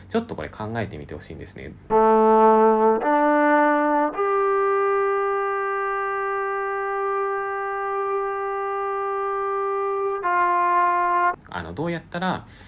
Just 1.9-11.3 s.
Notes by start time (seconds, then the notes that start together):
1.90 A3
3.01 D4
4.14 G4
10.22 F4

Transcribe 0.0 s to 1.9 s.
ちょっとこれ考えてみてほしいんですね。